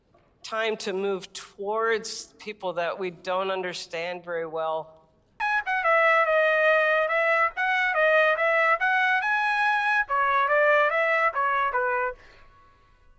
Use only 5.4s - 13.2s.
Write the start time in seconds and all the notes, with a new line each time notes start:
5.40 G#5
5.65 F#5
5.84 E5
6.25 D#5
7.08 E5
7.56 F#5
7.94 D#5
8.36 E5
8.79 F#5
9.21 G#5
10.08 C#5
10.48 D5
10.90 E5
11.34 C#5
11.72 B4